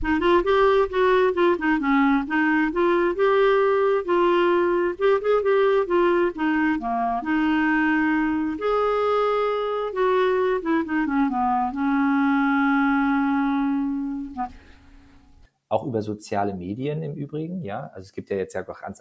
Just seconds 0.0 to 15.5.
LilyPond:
\new Staff \with { instrumentName = "clarinet" } { \time 4/4 \tempo 4 = 133 dis'8 f'8 g'4 fis'4 f'8 dis'8 | cis'4 dis'4 f'4 g'4~ | g'4 f'2 g'8 gis'8 | g'4 f'4 dis'4 ais4 |
dis'2. gis'4~ | gis'2 fis'4. e'8 | dis'8 cis'8 b4 cis'2~ | cis'2.~ cis'8. b16 | }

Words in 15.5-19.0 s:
auch über soziale Medien im Übrigen, ja, also es gibt ja jetzt ja auch ganz